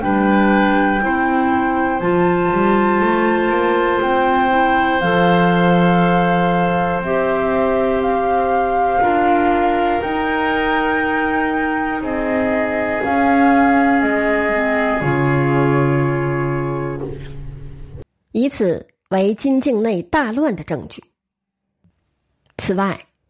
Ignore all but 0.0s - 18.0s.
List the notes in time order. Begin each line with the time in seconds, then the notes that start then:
0.00 G3 D4 B4 G5
1.00 C4 E4 C5
2.00 F3 F4 A5
2.51 G3
3.01 A3
3.50 A#3
4.01 C4 G5
4.49 E4
5.00 F3 A4 F5
6.99 C4 G4 E5
8.01 F5
9.01 D4 F4 A#4
10.01 D#4 G5
12.01 C4 G#4 D#5
13.02 C#4 F5
14.01 G#3 D#5
14.51 C4
15.01 C#3 F4 C#5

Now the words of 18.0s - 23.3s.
以此为金境内大乱的证据。此外，